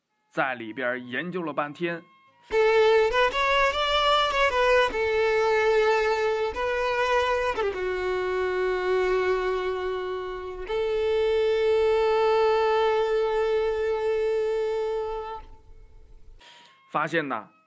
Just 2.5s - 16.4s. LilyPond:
\new Staff \with { instrumentName = "violin" } { \time 4/4 \tempo 4 = 149 a'4. b'8 cis''4 d''4~ | d''8 cis''8 b'4 a'2~ | a'2 b'2~ | b'8 a'16 g'16 fis'2.~ |
fis'1~ | fis'16 a'2.~ a'8.~ | a'1~ | a'1 | }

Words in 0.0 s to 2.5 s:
在里边研究了半天，